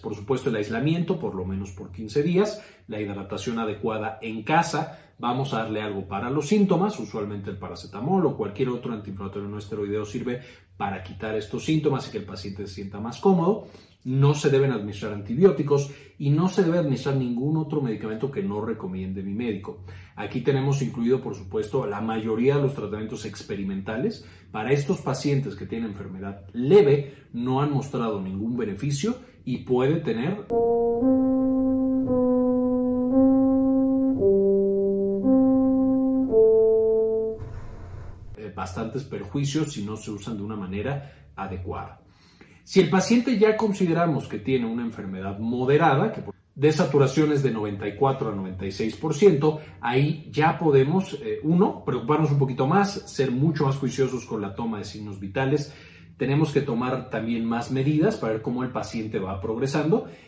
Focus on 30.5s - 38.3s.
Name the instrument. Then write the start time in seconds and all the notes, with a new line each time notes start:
tuba
30.50 A#3
31.00 C4
32.06 B3
33.10 C4
34.19 G3
35.22 C4
36.29 A3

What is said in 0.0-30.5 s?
Por supuesto, el aislamiento, por lo menos por 15 días, la hidratación adecuada en casa, vamos a darle algo para los síntomas, usualmente el paracetamol o cualquier otro antiinflamatorio no esteroideo sirve para quitar estos síntomas y que el paciente se sienta más cómodo no se deben administrar antibióticos y no se debe administrar ningún otro medicamento que no recomiende mi médico. Aquí tenemos incluido, por supuesto, la mayoría de los tratamientos experimentales. Para estos pacientes que tienen enfermedad leve, no han mostrado ningún beneficio y puede tener